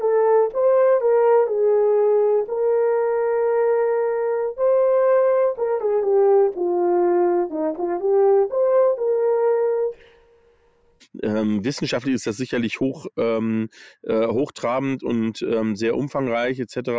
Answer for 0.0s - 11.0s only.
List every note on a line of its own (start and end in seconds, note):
0.00 0.49 A4
0.53 1.01 C5
1.01 1.46 A#4
1.46 2.45 G#4
2.48 4.56 A#4
4.56 5.55 C5
5.57 5.80 A#4
5.80 6.02 G#4
6.02 6.51 G4
6.55 7.50 F4
7.50 7.74 D#4
7.77 8.00 F4
8.00 8.49 G4
8.49 8.97 C5
8.97 9.95 A#4